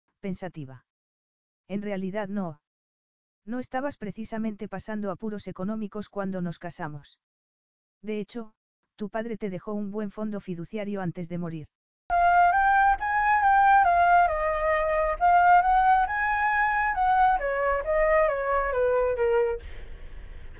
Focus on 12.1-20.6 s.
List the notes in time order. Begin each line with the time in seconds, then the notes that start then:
12.10 F5
12.52 G5
12.99 G#5
13.42 G5
13.84 F5
14.27 D#5
15.19 F5
15.61 F#5
16.06 G#5
16.94 F#5
17.39 C#5
17.84 D#5
18.28 C#5
18.72 B4
19.15 A#4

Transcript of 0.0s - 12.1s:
pensativa. En realidad no. No estabas precisamente pasando apuros económicos cuando nos casamos. De hecho, tu padre te dejó un buen fondo fiduciario antes de morir.